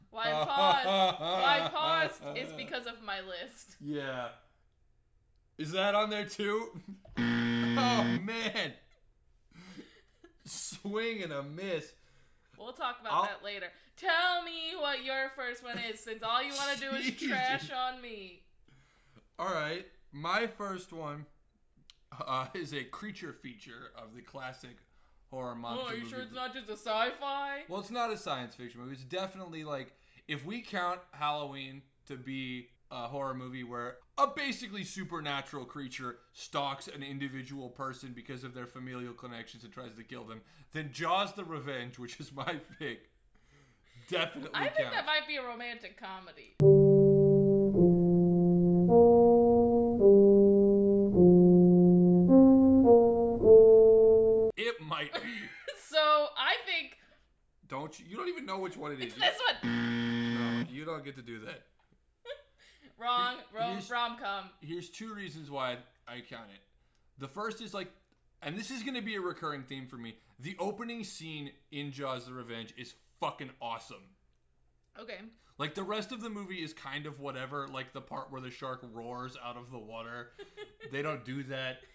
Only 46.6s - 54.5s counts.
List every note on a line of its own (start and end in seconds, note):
46.60 47.73 G3
47.76 48.88 F3
48.88 49.99 A#3
49.99 51.12 G3
51.14 52.28 F3
52.28 52.84 C4
52.84 53.40 A#3
53.43 54.50 A3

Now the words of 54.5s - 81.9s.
it might be. So I think Don't you? You don't even know which one it is. it's this one. No, you don't get to do that. Wrong. Rom Here's- rom com. here's two reasons why I count it. The first is like, and this is going to be a recurring theme for me. The opening scene in Jaws: The Revenge is fucking awesome. Okay. Like the rest of the movie is kind of whatever. Like the part where the shark roars out of the water, they don't do that.